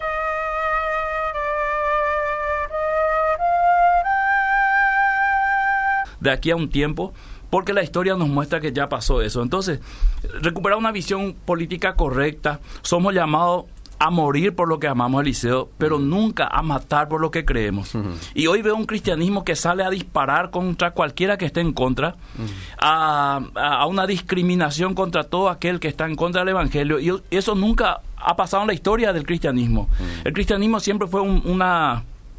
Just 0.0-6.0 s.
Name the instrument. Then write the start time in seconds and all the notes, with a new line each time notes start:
flute
0.00 D#5
1.33 D5
2.69 D#5
3.38 F5
4.03 G5